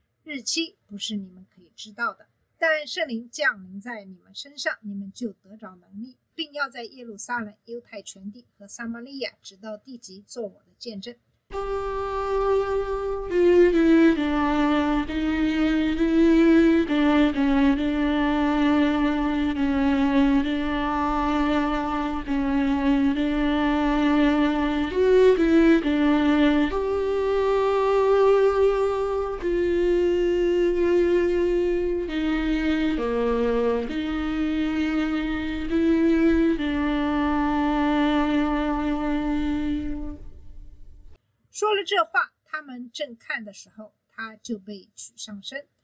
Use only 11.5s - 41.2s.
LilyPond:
\new Staff \with { instrumentName = "viola" } { \time 4/4 \tempo 4 = 67 g'2 f'8 e'8 d'4 | dis'4 e'4 d'8 cis'8 d'4~ | d'4 cis'4 d'2 | cis'4 d'2 fis'8 e'8 |
d'4 g'2. | f'2. dis'4 | ais4 dis'2 e'4 | d'1 | }